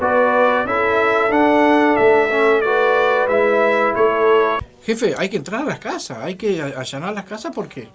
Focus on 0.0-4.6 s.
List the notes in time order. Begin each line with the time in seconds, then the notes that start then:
0.00 B3 F#4 B4 D5
0.64 C#4 E4 A4 E5
1.29 D4 F#5
1.96 A3 E5
2.30 C#4
2.61 F#4 B4 D5
3.27 G#3 E4 E5
3.95 A3 A4 C#5